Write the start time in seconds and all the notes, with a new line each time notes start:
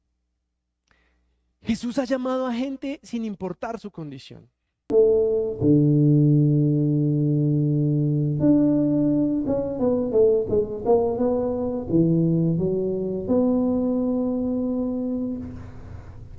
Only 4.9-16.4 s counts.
4.90 A3
5.60 D3
8.39 D4
9.46 C#4
9.79 B3
10.11 A3
10.49 G#3
10.85 A#3
11.17 B3
11.90 E3
12.58 F#3
13.28 B3